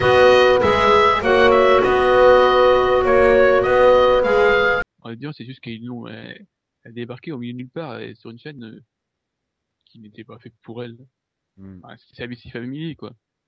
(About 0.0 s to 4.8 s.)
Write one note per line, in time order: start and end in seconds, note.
0.00 0.61 B3
0.00 0.59 F#4
0.00 1.21 B4
0.00 0.59 D#5
0.61 1.21 G#3
0.61 1.22 G#4
0.61 1.22 E5
1.21 1.82 A#3
1.21 4.23 F#4
1.21 1.82 C#5
1.21 1.50 F#5
1.50 1.81 E5
1.82 3.05 B3
1.82 3.03 B4
1.82 3.04 D#5
3.03 3.64 A#3
3.03 3.63 C#5
3.03 3.62 C#5
3.62 4.24 B3
3.62 4.82 B4
3.62 4.22 D#5
4.22 4.82 G#3
4.22 4.82 G#4
4.22 4.82 F5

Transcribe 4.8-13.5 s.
va dire, c'est juste qu'ils l'ont, a débarqué au milieu de nulle part sur une chaîne euh, qui n'était pas faite pour elle. Enfin, c'est ABC Family, quoi.